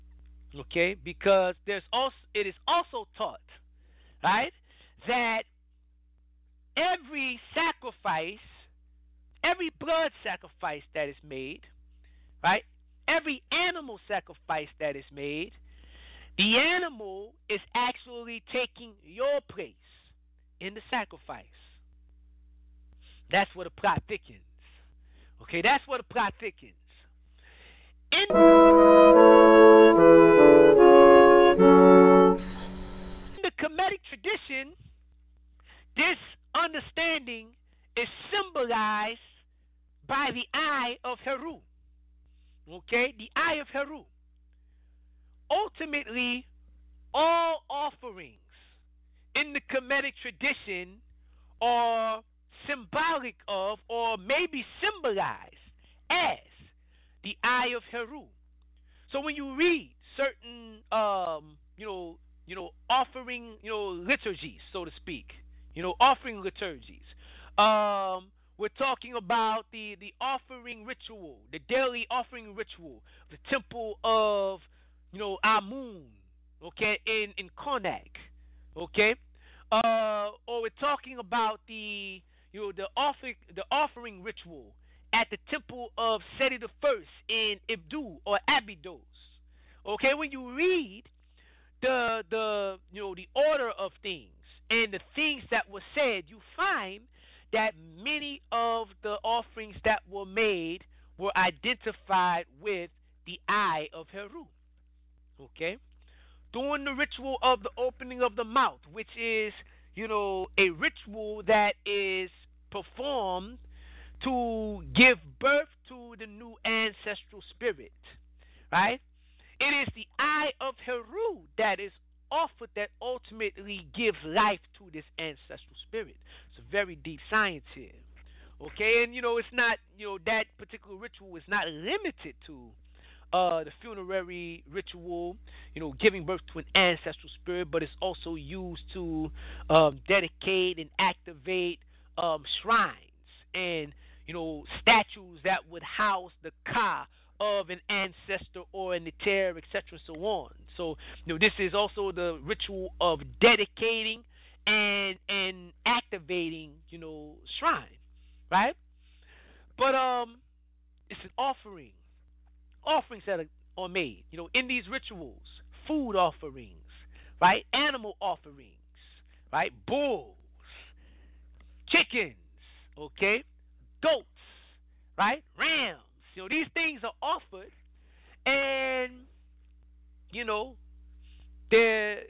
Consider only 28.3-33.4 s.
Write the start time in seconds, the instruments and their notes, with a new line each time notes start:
28.30 bassoon G#3, saxophone E4, horn B4, clarinet E5
28.74 clarinet D#5
29.13 bassoon A3, clarinet C#5
29.53 horn A4
29.94 bassoon E3, horn G#4, clarinet B4
30.35 bassoon D3
30.73 bassoon C#3, saxophone F4, clarinet C#5
31.55 bassoon F#3, saxophone C#4, horn F#4, clarinet A4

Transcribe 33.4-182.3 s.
the Kemetic tradition, this understanding is symbolized by the eye of Heru. Okay, the eye of Heru. Ultimately, all offerings in the Kemetic tradition are symbolic of or maybe symbolized as the eye of Heru. So when you read certain um, you know, you know, offering, you know, liturgies, so to speak, you know, offering liturgies. Um, we're talking about the the offering ritual, the daily offering ritual, the temple of, you know, Amun, okay, in in Karnak, okay, uh, or we're talking about the you know the offering the offering ritual at the temple of Seti the First in Ibdu or Abydos. Okay, when you read the the you know the order of things and the things that were said, you find that many of the offerings that were made were identified with the eye of Heru. Okay? During the ritual of the opening of the mouth, which is, you know, a ritual that is performed to give birth to the new ancestral spirit. Right? It is the eye of Heru that is offered that ultimately gives life to this ancestral spirit. It's a very deep science here. Okay, and you know, it's not, you know, that particular ritual is not limited to uh, the funerary ritual, you know, giving birth to an ancestral spirit, but it's also used to um, dedicate and activate um, shrines and, you know, statues that would house the Ka of an ancestor or a Neter, etc., so on. So, you know, this is also the ritual of dedicating and and activating, you know, shrine, right? But um, it's an offering. Offerings that are, are made, you know, in these rituals, food offerings, right? Animal offerings, right? Bulls, chickens, okay, goats, right? Rams you know, these things are offered, and you know, they're